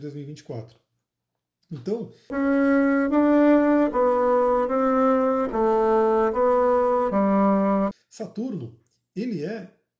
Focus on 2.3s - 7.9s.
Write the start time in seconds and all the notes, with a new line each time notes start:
2.30 C#4
3.09 D4
3.92 B3
4.68 C4
5.52 A3
6.33 B3
7.10 G3